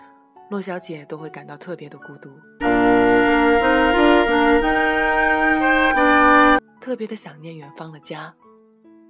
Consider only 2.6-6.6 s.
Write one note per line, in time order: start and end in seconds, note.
2.60 3.26 A#2
2.60 3.60 D4
2.60 5.60 A#4
2.60 4.61 F5
3.26 3.59 A#3
3.60 3.93 C4
3.60 3.92 D#4
3.92 4.26 D4
3.92 4.25 F4
4.26 4.59 A#3
4.26 4.60 D4
4.60 5.93 D#4
4.60 6.59 G5
5.60 5.93 C5
5.93 6.59 B3
5.93 6.59 D4
5.93 6.59 D5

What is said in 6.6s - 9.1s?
特别的想念远方的家。